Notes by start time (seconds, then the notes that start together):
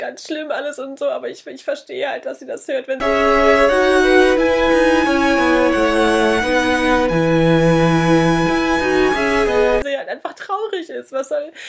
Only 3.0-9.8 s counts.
3.00 C#4 G#4 C#5 E5
3.68 D#4 F#4 F#5
4.03 B4
4.36 E4 G#5
4.72 D#4
5.05 C#4 C#5
5.37 B3
5.71 A3 F#5
6.41 B3 D#4 B4
7.08 E3 E4 G#5
8.48 E4
8.79 D#4 F#4
9.13 C#4 G#4 E5
9.46 B3 D#5